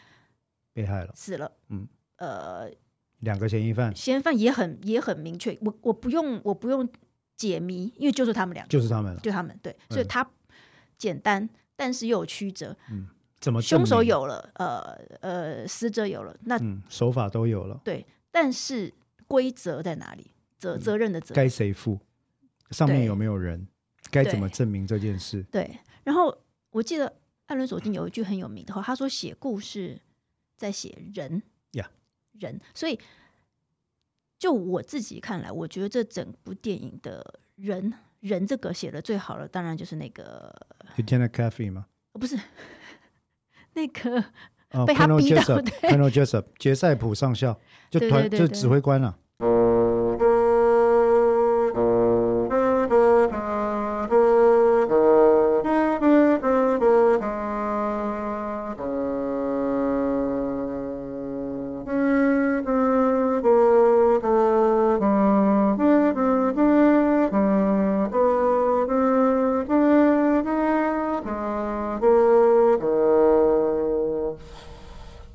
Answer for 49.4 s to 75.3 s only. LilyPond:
\new Staff \with { instrumentName = "bassoon" } { \time 4/4 \tempo 4 = 77 ais,4 ais2 ais,4 | c'8 ais8 gis4 ais4 dis4 | dis'8 d'8 c'8 ais8 gis2 | cis1 |
cis'4 c'4 ais4 a4 | g4 d'8 c'8 d'4 g4 | b4 c'4 d'4 dis'4 | gis4 ais4 dis2 | }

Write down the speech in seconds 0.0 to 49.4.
被害了，死了，嗯，呃，两个嫌疑犯。嫌犯也很也很明确，我我不用我不用解谜，因为就是他们两个，就是他们了，就他们对，所以他简单，但是又有曲折。嗯怎么凶手有了，呃呃，死者有了，那嗯，手法都有了，对，但是规则在哪里？责责任的责，该谁负？上面有没有人？该怎么证明这件事？对。然后我记得艾伦·索金有一句很有名的话，他说：“写故事在写人呀人。”所以，就我自己看来，我觉得这整部电影的人人这个写的最好的，当然就是那个，Lieutenant Caffey 吗？呃不是那个 哦被他逼到 Jessup 对 Colonel Jessup 杰塞普上校，就团就指挥官了。